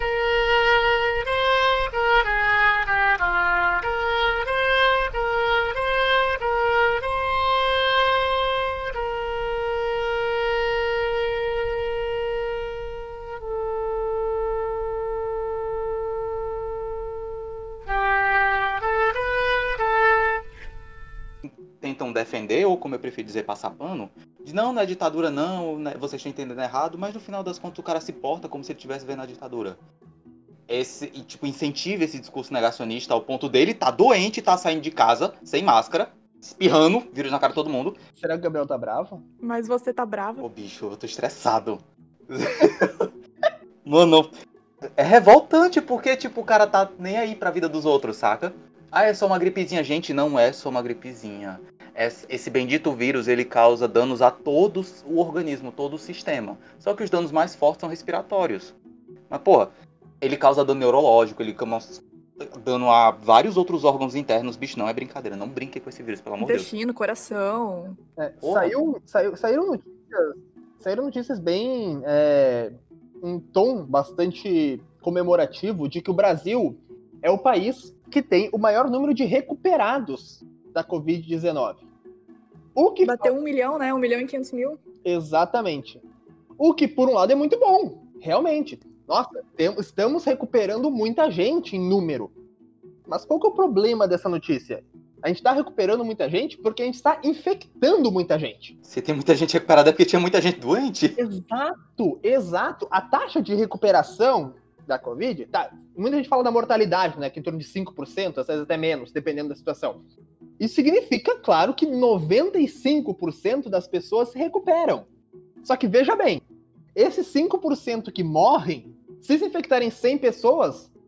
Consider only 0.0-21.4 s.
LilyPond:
\new Staff \with { instrumentName = "oboe" } { \time 4/4 \tempo 4 = 94 ais'2 c''4 ais'8 gis'8~ | gis'8 g'8 f'4 ais'4 c''4 | ais'4 c''4 ais'4 c''4~ | c''2 ais'2~ |
ais'1~ | ais'4 a'2.~ | a'1 | g'4. a'8 b'4 a'4 | }